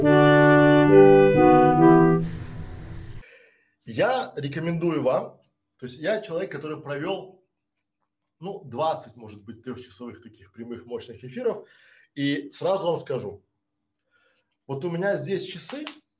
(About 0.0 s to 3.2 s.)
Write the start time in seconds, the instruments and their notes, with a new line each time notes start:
0.00 tuba D3, clarinet D4 D5, saxophone F#4
0.87 tuba G3, saxophone G4, clarinet B4
1.32 tuba D#3, clarinet B3, saxophone F#4
1.75 tuba E3, saxophone E4, clarinet G4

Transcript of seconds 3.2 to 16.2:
Я рекомендую вам, то есть я человек, который провел, ну, 20, может быть, трехчасовых таких прямых мощных эфиров, и сразу вам скажу, вот у меня здесь часы,